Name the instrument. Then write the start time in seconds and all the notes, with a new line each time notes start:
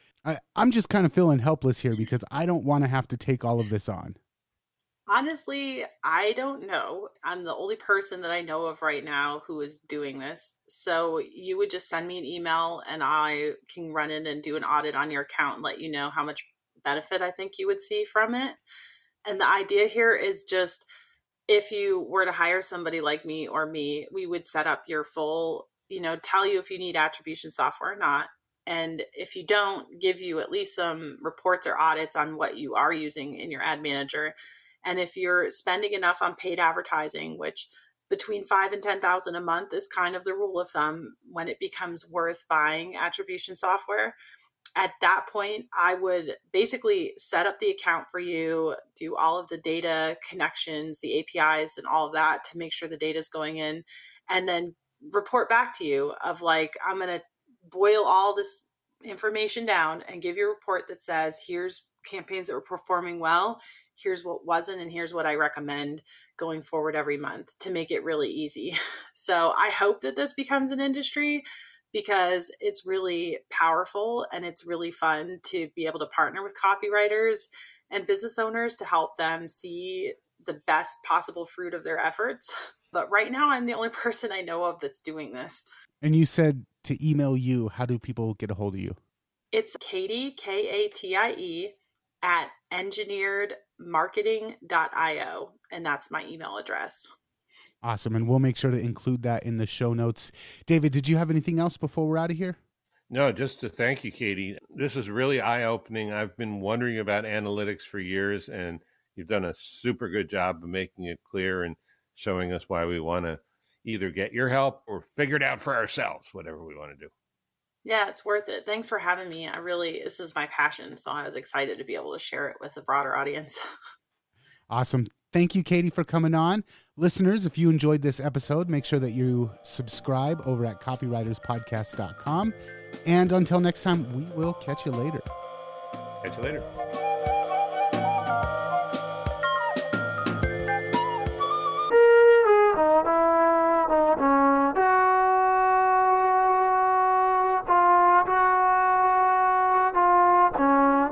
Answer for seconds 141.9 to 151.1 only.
trombone
141.90 A#4
142.45 G#4
142.76 D#4
143.04 E4
143.88 D#4
144.18 C#4
144.75 F#4
147.67 F4
148.26 F#4
149.94 F4
150.57 C#4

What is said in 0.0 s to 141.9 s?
I, I'm just kind of feeling helpless here because I don't want to have to take all of this on. Honestly, I don't know. I'm the only person that I know of right now who is doing this. So you would just send me an email and I can run in and do an audit on your account and let you know how much benefit I think you would see from it. And the idea here is just if you were to hire somebody like me or me, we would set up your full, you know, tell you if you need attribution software or not. And if you don't, give you at least some reports or audits on what you are using in your ad manager. And if you're spending enough on paid advertising, which between five and 10,000 a month is kind of the rule of thumb when it becomes worth buying attribution software at that point, I would basically set up the account for you, do all of the data connections, the APIs, and all of that to make sure the data is going in, and then report back to you of like, I'm going to boil all this information down and give you a report that says, here's campaigns that were performing well, here's what wasn't, and here's what I recommend going forward every month to make it really easy. So I hope that this becomes an industry because it's really powerful and it's really fun to be able to partner with copywriters and business owners to help them see the best possible fruit of their efforts. But right now, I'm the only person I know of that's doing this. And you said to email you. How do people get a hold of you? It's Katie, K A T I E, at engineeredmarketing.io. And that's my email address. Awesome. And we'll make sure to include that in the show notes. David, did you have anything else before we're out of here? No, just to thank you, Katie. This is really eye opening. I've been wondering about analytics for years, and you've done a super good job of making it clear and showing us why we want to either get your help or figure it out for ourselves, whatever we want to do. Yeah, it's worth it. Thanks for having me. I really, this is my passion. So I was excited to be able to share it with a broader audience. awesome. Thank you, Katie, for coming on. Listeners, if you enjoyed this episode, make sure that you subscribe over at copywriterspodcast.com. And until next time, we will catch you later. Catch you later.